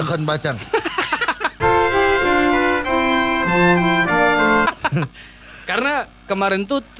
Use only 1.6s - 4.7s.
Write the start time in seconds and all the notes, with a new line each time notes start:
1.60 F4 A4 C5 F5
1.90 E4 G4
2.18 D4 F4
2.52 B4
2.83 C4 E4 C5 G5
3.45 F3 F4 A5
3.76 E4 G5
4.05 A#3 D4 D5 F5
4.38 A3 C5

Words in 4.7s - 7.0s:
Karena kemarin tuh